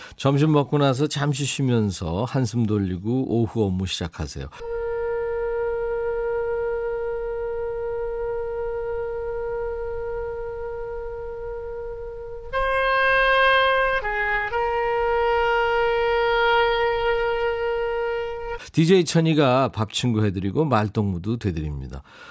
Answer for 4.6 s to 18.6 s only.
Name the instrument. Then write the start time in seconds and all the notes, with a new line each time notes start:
oboe
4.60 A#4
12.52 C5
14.02 G#4
14.51 A#4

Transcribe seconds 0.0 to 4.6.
점심 먹고 나서 잠시 쉬면서 한숨 돌리고 오후 업무 시작하세요.